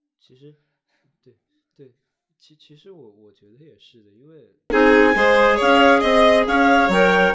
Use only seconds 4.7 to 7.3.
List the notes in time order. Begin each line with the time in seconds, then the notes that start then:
4.70 C4 D#4 G#4 G#5
5.14 G#3 G#4 C5
5.56 C#4 C#5 F5
6.00 C4 D#5
6.47 C#4 C#5 F5
6.88 F#3 A#4 G5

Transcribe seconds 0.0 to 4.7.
其实，对对，其其实我我觉得也是的，因为